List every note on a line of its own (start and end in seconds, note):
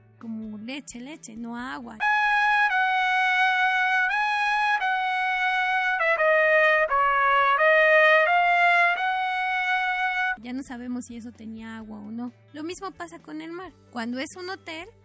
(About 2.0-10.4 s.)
2.00 2.69 G#5
2.69 4.09 F#5
4.09 4.79 G#5
4.80 5.99 F#5
5.99 6.16 E5
6.17 6.87 D#5
6.89 7.58 C#5
7.58 8.26 D#5
8.26 8.95 F5
8.96 10.36 F#5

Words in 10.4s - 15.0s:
Ya no sabemos si eso tenía agua o no. Lo mismo pasa con el mar. Cuando es un hotel,